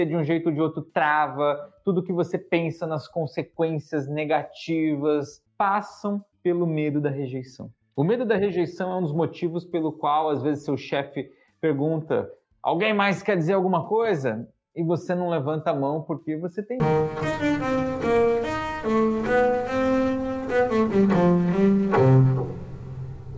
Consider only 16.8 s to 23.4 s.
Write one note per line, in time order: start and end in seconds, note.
16.80 17.21 D#3
17.23 17.40 D#4
17.40 17.60 D4
17.60 18.01 C4
18.02 18.43 A#3
18.43 18.84 D#4
18.84 19.25 A3
19.26 19.66 B3
19.66 20.49 C4
20.49 20.69 B3
20.69 20.90 A3
20.91 21.11 G3
21.13 21.51 F3
21.51 21.93 G3
21.96 22.38 C3